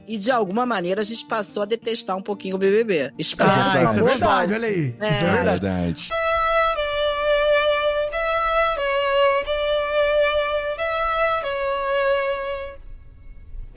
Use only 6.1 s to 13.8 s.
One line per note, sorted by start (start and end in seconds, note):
6.10 6.75 E5
6.75 8.08 D5
8.12 8.77 E5
8.77 9.43 C#5
9.45 10.78 D5
10.78 11.43 E5
11.43 12.76 C#5